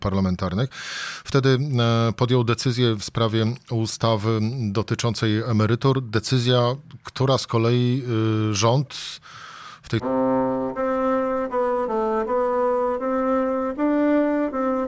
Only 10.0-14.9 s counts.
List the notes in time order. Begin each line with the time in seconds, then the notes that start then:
10.00 C3
10.74 C4
11.50 B3
11.88 A3
12.26 B3
12.99 C4
13.76 D4
14.51 C4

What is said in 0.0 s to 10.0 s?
parlamentarnych. Wtedy e, podjął decyzję w sprawie ustawy dotyczącej emerytur. Decyzja, która z kolei e, rząd tej